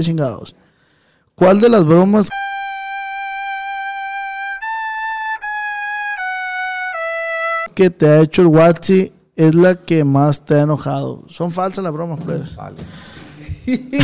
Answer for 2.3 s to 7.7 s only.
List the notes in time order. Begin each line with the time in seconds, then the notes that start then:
2.30 G5
4.61 A5
5.41 G#5
6.17 F#5
6.93 E5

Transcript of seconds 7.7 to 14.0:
que te ha hecho el Watsi es la que más te ha enojado? Son falsas las bromas, pues. Sale.